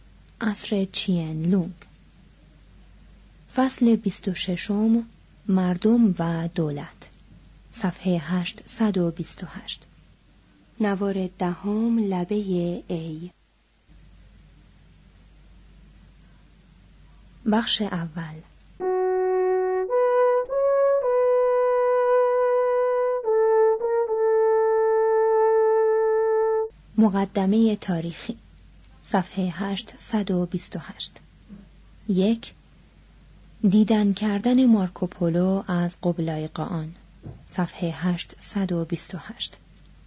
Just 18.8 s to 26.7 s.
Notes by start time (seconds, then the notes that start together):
18.80 F#4
19.88 B4
20.48 C#5
21.01 B4
23.23 A4
23.80 A#4
24.07 A4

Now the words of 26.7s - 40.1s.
مقدمه تاریخی صفحه 828 یک دیدن کردن مارکوپولو از قبلای قان صفحه 828